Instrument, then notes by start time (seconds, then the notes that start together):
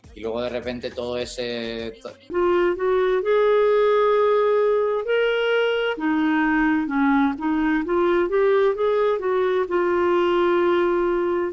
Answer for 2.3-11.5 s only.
clarinet
2.30 F4
2.75 F#4
3.21 G#4
5.04 A#4
5.97 D#4
6.87 C#4
7.38 D#4
7.85 F4
8.29 G4
8.75 G#4
9.19 F#4
9.68 F4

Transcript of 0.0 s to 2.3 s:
Y luego de repente todo ese,